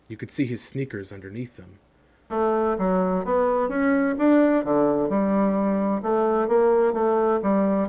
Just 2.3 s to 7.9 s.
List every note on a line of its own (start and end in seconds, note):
2.30 2.77 A3
2.78 3.24 F#3
3.24 3.68 B3
3.68 4.15 C#4
4.18 4.64 D4
4.64 5.09 D3
5.09 6.02 G3
6.02 6.48 A3
6.48 6.93 A#3
6.93 7.40 A3
7.42 7.88 G3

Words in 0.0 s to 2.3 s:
You could see his sneakers underneath them.